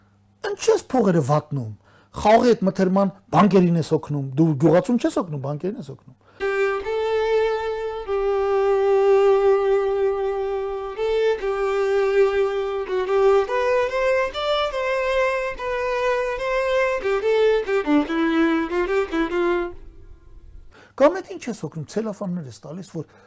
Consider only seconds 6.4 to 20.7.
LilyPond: \new Staff \with { instrumentName = "violin" } { \time 4/4 \tempo 4 = 144 g'4 a'2. | g'1~ | g'2. a'4 | g'2.~ g'8 fis'8 |
g'4 b'4 c''4 d''4 | c''2 b'2 | c''4. g'8 a'4 g'8 d'8 | e'4. f'8 g'8 e'8 f'4 | }